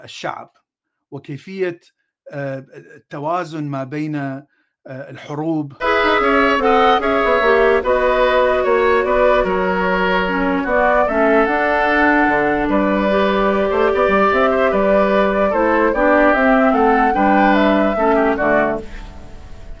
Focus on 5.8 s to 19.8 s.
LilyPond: <<
  \new Staff \with { instrumentName = "flute" } { \time 4/4 \tempo 4 = 148 e''2 fis''4 e''4~ | e''4 dis''2 cis''4 | d''4 cis''2. | d''4 e''4 fis''2~ |
fis''4 d''2.~ | d''4 e''4 d''2 | c''4 d''4 e''4 fis''4 | g''4 e''2 d''4 | }
  \new Staff \with { instrumentName = "oboe" } { \time 4/4 b'4 cis''4 dis''4 cis''4~ | cis''4 b'2 cis''4 | b'4 ais'2. | fis'4 a'2.~ |
a'4 b'2~ b'8 c''8 | d''4. c''8 b'2 | a'4 g'2 a'4 | b'2 a'8 g'8 fis'4 | }
  \new Staff \with { instrumentName = "clarinet" } { \time 4/4 gis'2 a'4 gis'4 | g'4 fis'2.~ | fis'2. cis'4 | b4 cis'4 d'2~ |
d'2 g'2~ | g'1 | e'4 d'4 c'2 | d'2 cis'4 a4 | }
  \new Staff \with { instrumentName = "bassoon" } { \time 4/4 e'8 dis'8 cis'4 c'4 cis'8 b8 | ais4 b2 ais4 | b4 fis2. | b4 a4 d'2 |
d4 g2~ g8 a8 | b8 g8 c'4 g2 | a4 b4 c'4 a4 | g2 a4 d4 | }
>>